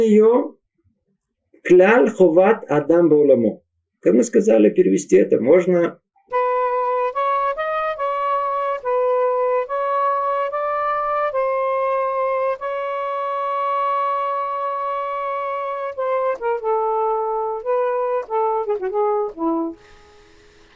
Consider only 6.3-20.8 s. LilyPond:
\new Staff \with { instrumentName = "saxophone" } { \time 4/4 \tempo 4 = 143 b'2 cis''4 dis''4 | cis''2 b'2 | cis''2 d''2 | c''2. cis''4~ |
cis''1~ | cis''2. c''4 | ais'8 a'2~ a'8 b'4~ | b'8 a'4 gis'16 fis'16 gis'4 e'4 | }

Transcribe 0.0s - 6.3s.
ее Кляль Ховат Адам Бауламо. Как мы сказали, перевести это можно